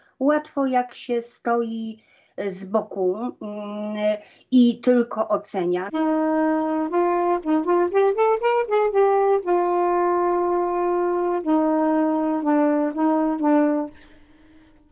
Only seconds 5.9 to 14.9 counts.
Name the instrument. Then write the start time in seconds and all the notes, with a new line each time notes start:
saxophone
5.90 D#4
6.89 F4
7.43 D#4
7.64 F4
7.91 G4
8.14 A4
8.40 A#4
8.68 G#4
8.90 G4
9.42 F4
11.42 D#4
12.42 D4
12.94 D#4
13.39 D4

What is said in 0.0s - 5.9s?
łatwo jak się stoi z boku mm, i tylko ocenia.